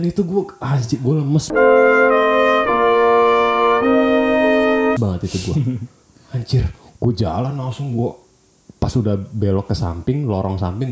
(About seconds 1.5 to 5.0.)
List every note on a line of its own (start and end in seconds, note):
1.50 2.65 A3
1.50 2.66 C4
1.50 2.65 C5
1.50 2.10 F5
2.10 2.66 D#5
2.65 3.80 A#3
2.65 3.81 F4
2.65 4.38 A#4
2.65 3.81 D5
3.80 4.95 C4
3.80 4.97 D#4
3.80 4.97 D#5
4.40 4.97 A4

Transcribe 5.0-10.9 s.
banget itu gue anjir gue jalan langsung gue pas udah belok ke samping lorong samping